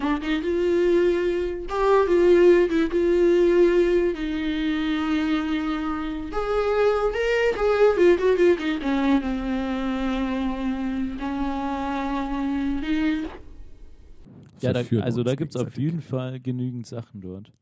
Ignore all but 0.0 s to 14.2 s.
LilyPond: \new Staff \with { instrumentName = "viola" } { \time 4/4 \tempo 4 = 145 d'8 dis'8 f'2. | g'4 f'4. e'8 f'4~ | f'2 dis'2~ | dis'2.~ dis'16 gis'8.~ |
gis'4~ gis'16 ais'4 gis'4 f'8 fis'16~ | fis'16 f'8 dis'8 cis'4 c'4.~ c'16~ | c'2. cis'4~ | cis'2. dis'4 | }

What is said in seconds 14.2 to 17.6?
ja, da, also da gibt es auf jeden Fall genügend Sachen dort.